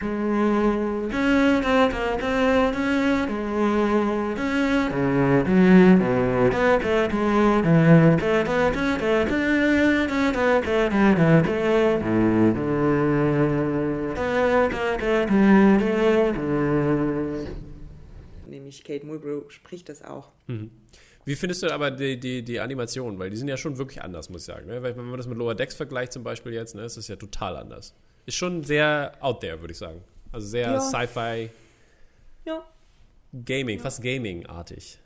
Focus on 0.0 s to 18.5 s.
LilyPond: \new Staff \with { instrumentName = "cello" } { \time 4/4 \tempo 4 = 110 gis2 cis'4 c'8 ais8 | c'4 cis'4 gis2 | cis'4 cis4 fis4 b,4 | b8 a8 gis4 e4 a8 b8 |
cis'8 a8 d'4. cis'8 b8 a8 | g8 e8 a4 a,4 d4~ | d2 b4 ais8 a8 | g4 a4 d2 | }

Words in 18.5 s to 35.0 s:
nämlich Kate Mulgrew spricht das auch. Wie findest du aber die, die, die Animationen? Weil die sind ja schon wirklich anders, muss ich sagen. Ne? Weil Wenn man das mit Lower Decks vergleicht zum Beispiel jetzt, ne, ist das ja total anders. Ist schon sehr out there, würde ich sagen. Also sehr Ja. Sci-Fi, Ja, Gaming, fast Gaming-artig.